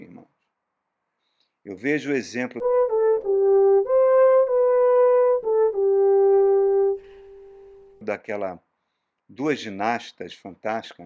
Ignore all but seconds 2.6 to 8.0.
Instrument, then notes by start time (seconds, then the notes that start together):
horn
2.60 B4
2.89 A4
3.23 G4
3.85 C5
4.47 B4
5.42 A4
5.73 G4